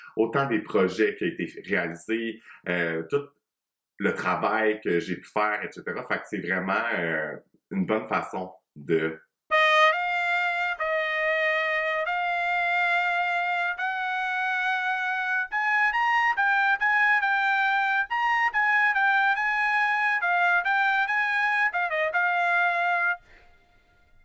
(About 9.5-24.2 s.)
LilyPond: \new Staff \with { instrumentName = "trumpet" } { \time 4/4 \tempo 4 = 140 dis''4 f''2 dis''4~ | dis''2 f''2~ | f''2 fis''2~ | fis''2 gis''4 ais''4 |
g''4 gis''4 g''2 | ais''4 gis''4 g''4 gis''4~ | gis''4 f''4 g''4 gis''4~ | gis''8 f''8 dis''8 f''2~ f''8 | }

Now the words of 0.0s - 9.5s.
autant des projets qui ont été réalisés, euh, tout le travail que j'ai pu faire, etc. Fait que c'est vraiment euh, une bonne façon de